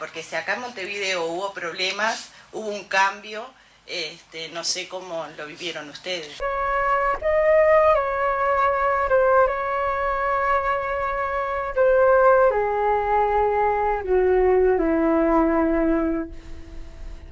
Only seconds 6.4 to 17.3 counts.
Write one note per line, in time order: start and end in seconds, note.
6.40 7.16 C#5
7.21 7.95 D#5
7.95 9.09 C#5
9.09 9.47 C5
9.47 11.74 C#5
11.75 12.50 C5
12.50 14.02 G#4
14.03 14.78 F#4
14.78 16.29 E4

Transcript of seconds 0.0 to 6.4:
Porque si acá en Montevideo hubo problemas, hubo un cambio, este, no sé cómo lo vivieron ustedes.